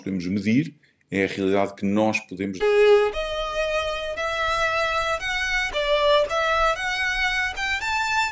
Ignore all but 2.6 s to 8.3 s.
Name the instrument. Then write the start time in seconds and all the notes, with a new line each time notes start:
violin
2.60 G#4
3.13 D#5
4.16 E5
5.19 F#5
5.73 D5
6.29 E5
6.75 F#5
7.56 G5
7.81 A5